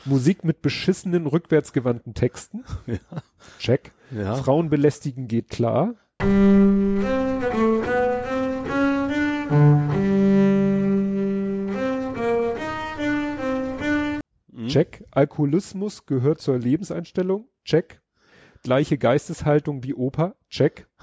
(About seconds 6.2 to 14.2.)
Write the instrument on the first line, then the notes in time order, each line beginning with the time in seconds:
double bass
6.20 G3
7.02 C4
7.41 B3
7.52 A3
7.85 B3
8.24 C4
8.68 C#4
9.09 D4
9.50 D3
9.92 G3
11.74 C4
12.15 A#3
12.57 D#4
12.98 D4
13.37 C4
13.80 D4